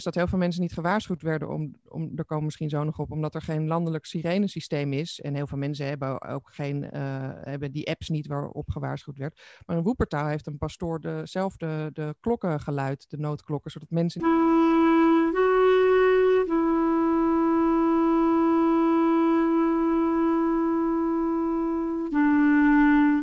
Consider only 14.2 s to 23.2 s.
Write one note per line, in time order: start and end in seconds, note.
14.20 15.32 E4
15.32 16.45 F#4
16.45 22.11 E4
22.11 23.22 D4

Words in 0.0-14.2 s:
is dat heel veel mensen niet gewaarschuwd werden om, om er komen misschien zo nog op, omdat er geen landelijk sirenesysteem is. En heel veel mensen hebben ook geen, uh, hebben die apps niet waarop gewaarschuwd werd. Maar een Woepertaal heeft een pastoor dezelfde de klokken geluid, de noodklokken, zodat mensen